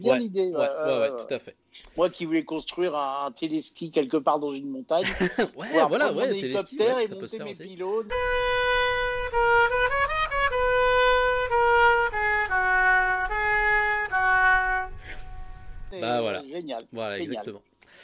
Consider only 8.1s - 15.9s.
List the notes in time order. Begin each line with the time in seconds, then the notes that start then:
8.10 B4
9.32 A#4
9.69 B4
9.89 C#5
10.07 D#5
10.30 C#5
10.50 B4
11.49 A#4
12.12 G#4
12.49 F#4
13.29 G#4
14.10 F#4